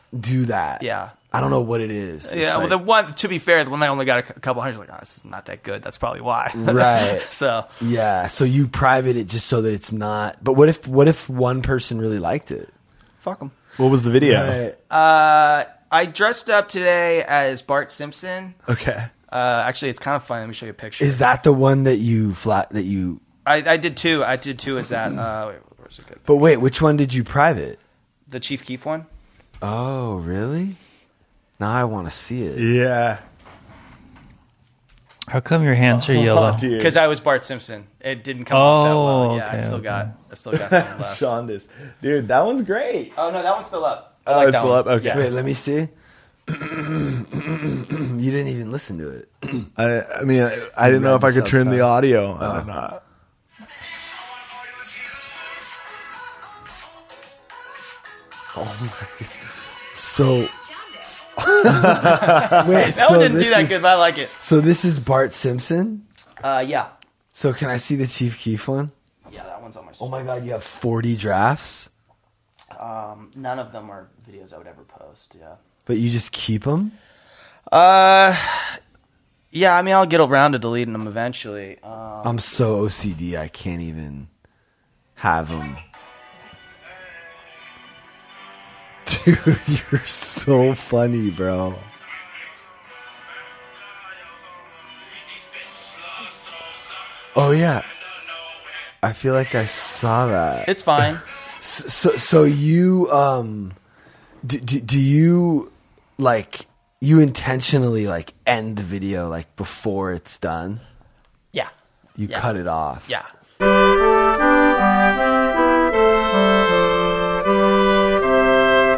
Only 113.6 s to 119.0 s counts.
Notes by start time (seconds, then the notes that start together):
113.60 G3 G4 B4 D5
113.98 A3 A4
114.37 B3 D4 G4
114.74 G3 B3
115.13 C4 E5
115.52 B3 E4
115.90 A3 A4 C5
116.31 G3
116.66 F3 D5
117.43 G3 G4 B4
118.21 C3 C5 E5